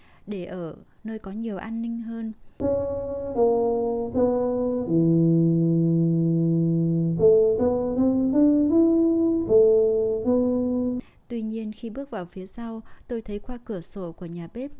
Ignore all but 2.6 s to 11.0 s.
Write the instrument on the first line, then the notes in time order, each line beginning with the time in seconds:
tuba
2.60 C#4
3.34 A#3
4.14 B3
4.86 E3
7.19 A3
7.59 B3
7.96 C4
8.32 D4
8.69 E4
9.47 A3
10.24 B3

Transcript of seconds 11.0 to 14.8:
Tuy nhiên khi bước vào phía sau, tôi thấy qua cửa sổ của nhà bếp